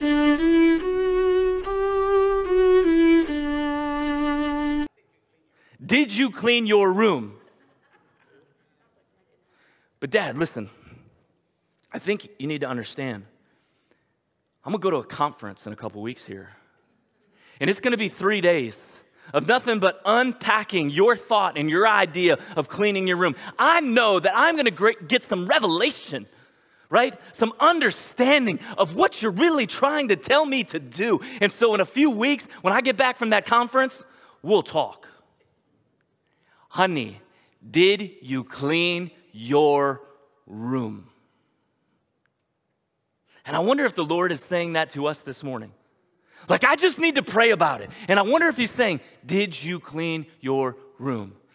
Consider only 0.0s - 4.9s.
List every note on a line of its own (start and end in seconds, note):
0.01 0.38 D4
0.38 0.79 E4
0.80 1.61 F#4
1.64 2.45 G4
2.45 2.83 F#4
2.83 3.24 E4
3.27 4.86 D4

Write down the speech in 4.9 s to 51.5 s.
Did you clean your room? But, Dad, listen, I think you need to understand. I'm gonna go to a conference in a couple weeks here. And it's going to be three days of nothing but unpacking your thought and your idea of cleaning your room. I know that I'm going to get some revelation, right? Some understanding of what you're really trying to tell me to do. And so, in a few weeks, when I get back from that conference, we'll talk. Honey, did you clean your room? And I wonder if the Lord is saying that to us this morning. Like, I just need to pray about it. And I wonder if he's saying, Did you clean your room?